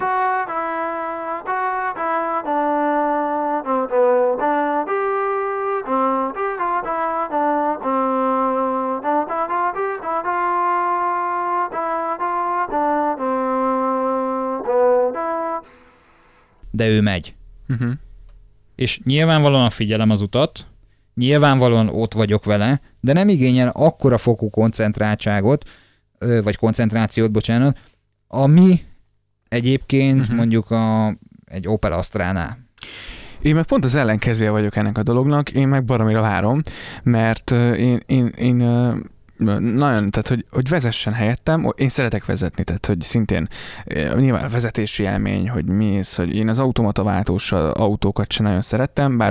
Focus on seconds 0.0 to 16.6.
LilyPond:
\new Staff \with { instrumentName = "trombone" } { \time 4/4 \tempo 4 = 123 fis'4 e'2 fis'4 | e'4 d'2~ d'8 c'8 | b4 d'4 g'2 | c'4 g'8 f'8 e'4 d'4 |
c'2~ c'8 d'8 e'8 f'8 | g'8 e'8 f'2. | e'4 f'4 d'4 c'4~ | c'2 b4 e'4 | }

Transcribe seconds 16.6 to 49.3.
de ő megy. Uh-huh. És nyilvánvalóan figyelem az utat, nyilvánvalóan ott vagyok vele, de nem igényel akkora fokú koncentráltságot, vagy koncentrációt, bocsánat, ami egyébként uh-huh. mondjuk a, egy Opel Astránál. Én meg pont az ellenkezője vagyok ennek a dolognak, én meg baromira várom, mert én, én, én nagyon, tehát hogy, hogy vezessen helyettem, én szeretek vezetni, tehát hogy szintén ö, nyilván a vezetési élmény, hogy mi ez, hogy én az automata váltós autókat sem nagyon szerettem, bár